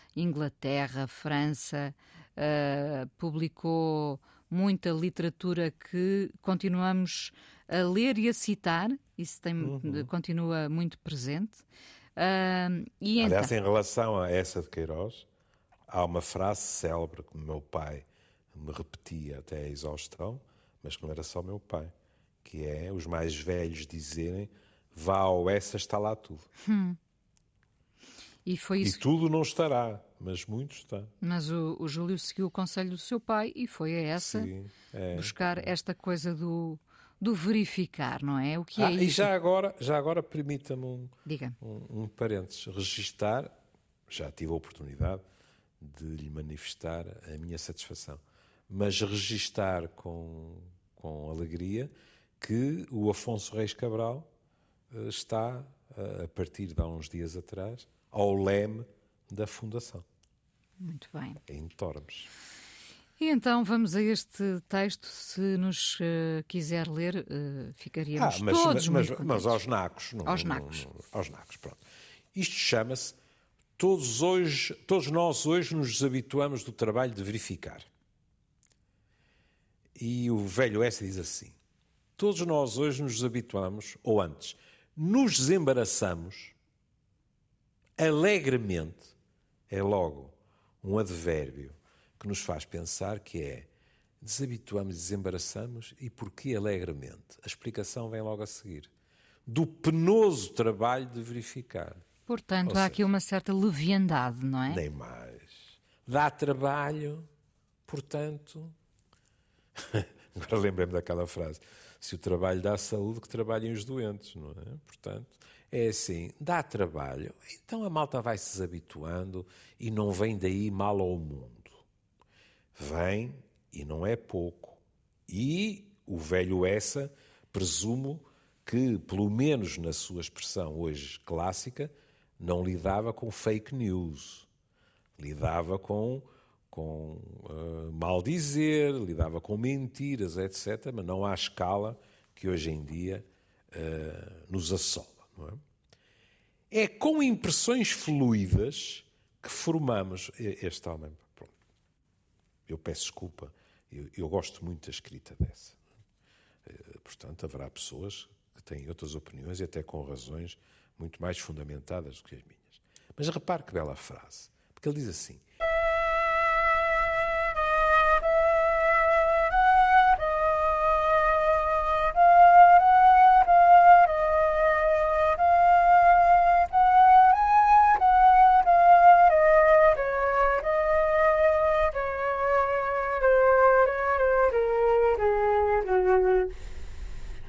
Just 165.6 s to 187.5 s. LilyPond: \new Staff \with { instrumentName = "flute" } { \time 4/4 \tempo 4 = 92 e''2. dis''4 | e''2 fis''4 dis''4~ | dis''2 f''4 fis''4 | f''4 dis''2 f''4~ |
f''4 fis''4 gis''4 fis''4 | f''4 dis''4 cis''4 dis''4~ | dis''4 cis''2 c''4 | cis''8 c''8 ais'4 gis'4 fis'4 | }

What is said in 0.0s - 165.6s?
Inglaterra, França, uh, publicou muita literatura que continuamos a ler e a citar, isso tem, uhum. continua muito presente. Uh, e Aliás, então... em relação a essa de Queiroz, há uma frase célebre que meu pai me repetia até a exaustão, mas que não era só meu pai, que é os mais velhos dizerem vá ao essa está lá tudo. Hum. E, foi isso... e tudo não estará, mas muito está. Mas o, o Júlio seguiu o conselho do seu pai e foi a essa Sim, é. buscar esta coisa do, do verificar, não é? O que é ah, isso? E já agora, já agora permita-me um, um, um parênteses. Registar, já tive a oportunidade de lhe manifestar a minha satisfação, mas registar com, com alegria que o Afonso Reis Cabral eh, está, a partir de há uns dias atrás, ao leme da Fundação. Muito bem. Em Tormes. E então vamos a este texto, se nos uh, quiser ler, uh, ficaríamos ah, mas, todos mas, muito mas, mas aos nacos. Não, aos nacos. Não, não, aos nacos, pronto. Isto chama-se todos, hoje, todos nós hoje nos desabituamos do trabalho de verificar. E o velho S diz assim: todos nós hoje nos desabituamos, ou antes, nos desembaraçamos alegremente é logo um advérbio que nos faz pensar que é desabituamos, desembaraçamos e porquê alegremente? A explicação vem logo a seguir. Do penoso trabalho de verificar. Portanto, Ou há seja, aqui uma certa leviandade, não é? Nem mais. Dá trabalho, portanto. Agora lembrei-me daquela frase: se o trabalho dá saúde, que trabalhem os doentes, não é? Portanto, é assim, dá trabalho, então a malta vai se desabituando e não vem daí mal ao mundo. Vem, e não é pouco. E o velho essa, presumo que, pelo menos na sua expressão hoje clássica, não lidava com fake news. Lidava com, com uh, mal dizer, lidava com mentiras, etc., mas não à escala que hoje em dia uh, nos assola. É? é com impressões fluidas que formamos este homem. Pronto. Eu peço desculpa, eu, eu gosto muito da escrita dessa. Uh, portanto, haverá pessoas que têm outras opiniões e até com razões muito mais fundamentadas do que as minhas. Mas repare que bela frase, porque ele diz assim: